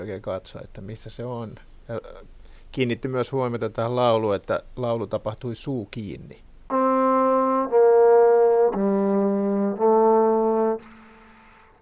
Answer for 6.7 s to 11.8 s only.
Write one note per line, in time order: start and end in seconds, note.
6.70 7.69 C4
7.69 8.72 A#3
8.74 9.76 G3
9.76 10.79 A3